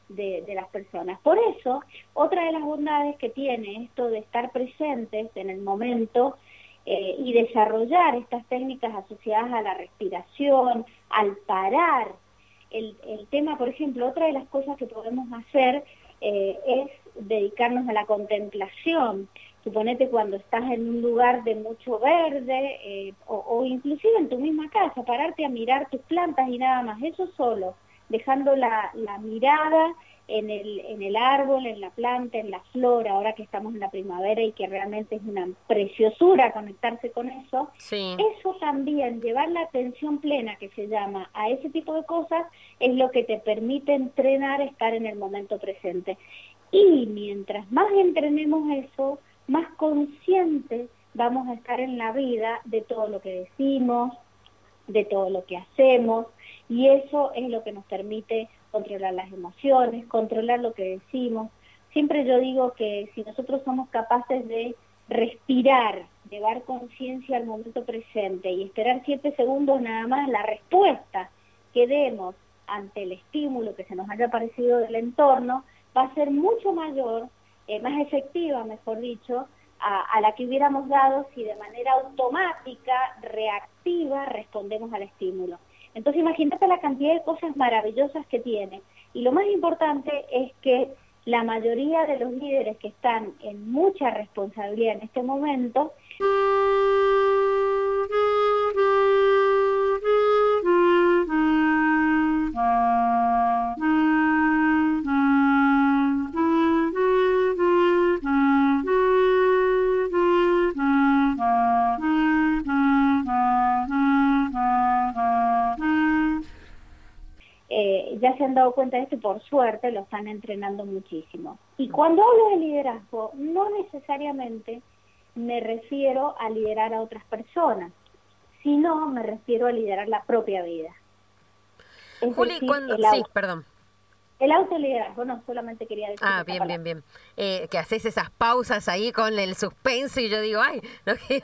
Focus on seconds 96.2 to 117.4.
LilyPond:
\new Staff \with { instrumentName = "clarinet" } { \time 4/4 \tempo 4 = 95 g'2. gis'4 | g'2 gis'4 f'4 | dis'2 ais2 | dis'2 cis'2 |
e'4 fis'4 f'4 cis'4 | fis'2 f'4 cis'4 | ais4 dis'4 cis'4 b4 | cis'4 b4 ais4 dis'4 | }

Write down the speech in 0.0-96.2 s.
de, las personas. Por eso, otra de las bondades que tiene esto de estar presentes en el momento eh, y desarrollar estas técnicas asociadas a la respiración, al parar, el, el tema, por ejemplo, otra de las cosas que podemos hacer eh, es dedicarnos a la contemplación. Suponete cuando estás en un lugar de mucho verde eh, o, inclusive en tu misma casa, pararte a mirar tus plantas y nada más, eso solo, dejando la, la mirada en el, en el árbol, en la planta, en la flora, ahora que estamos en la primavera y que realmente es una preciosura conectarse con eso, eso también, llevar la atención plena que se llama a ese tipo de cosas, es lo que te permite entrenar estar en el momento presente. Y mientras más entrenemos eso, más conscientes vamos a estar en la vida de todo lo que decimos, de todo lo que hacemos, y eso es lo que nos permite controlar las emociones, controlar lo que decimos. Siempre yo digo que si nosotros somos capaces de respirar, llevar conciencia al momento presente y esperar siete segundos nada más la respuesta que demos ante el estímulo que se nos haya parecido del entorno, va a ser mucho mayor, eh, más efectiva, mejor dicho, a, la que hubiéramos dado si de manera automática, reactiva, respondemos al estímulo. Entonces imagínate la cantidad de cosas maravillosas que tiene. Y lo más importante es que la mayoría de los líderes que están en mucha responsabilidad en este momento,